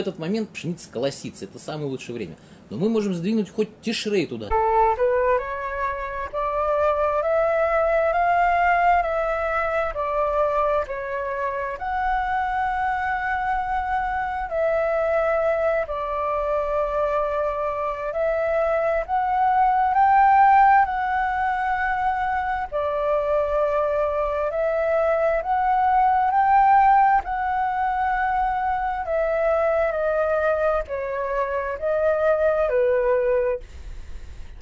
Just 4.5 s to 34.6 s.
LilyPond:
\new Staff \with { instrumentName = "flute" } { \time 4/4 \tempo 4 = 66 a'8 b'8 cis''4 d''4 e''4 | f''4 e''4 d''4 cis''4 | fis''2. e''4~ | e''8 d''2~ d''8 e''4 |
fis''4 g''4 fis''2 | d''2 e''4 fis''4 | g''4 fis''2 e''4 | dis''4 cis''4 dis''4 b'4 | }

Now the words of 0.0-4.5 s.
этот момент пшеница колосится. Это самое лучшее время. Но мы можем сдвинуть хоть тишрей туда